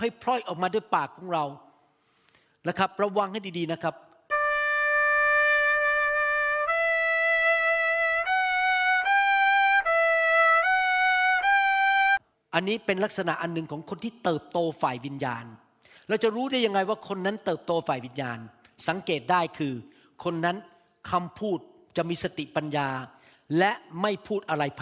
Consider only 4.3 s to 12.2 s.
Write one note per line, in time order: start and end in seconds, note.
4.30 6.66 D5
6.66 8.24 E5
8.25 9.04 F#5
9.04 9.83 G5
9.84 10.62 E5
10.62 11.41 F#5
11.42 12.17 G5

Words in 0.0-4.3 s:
พร่อยๆออกมาด้วยปากของเรานะครับ ระวังให้ดีๆนะครับ